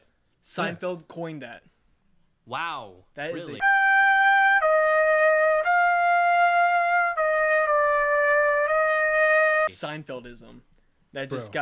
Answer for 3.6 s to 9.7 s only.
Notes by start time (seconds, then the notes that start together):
3.60 G5
4.61 D#5
5.64 F5
7.16 D#5
7.67 D5
8.68 D#5